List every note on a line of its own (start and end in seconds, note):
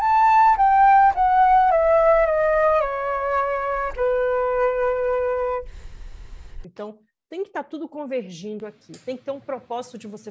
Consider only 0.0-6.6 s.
0.00 0.56 A5
0.57 1.13 G5
1.15 1.71 F#5
1.71 2.26 E5
2.26 2.80 D#5
2.80 3.93 C#5
3.96 5.64 B4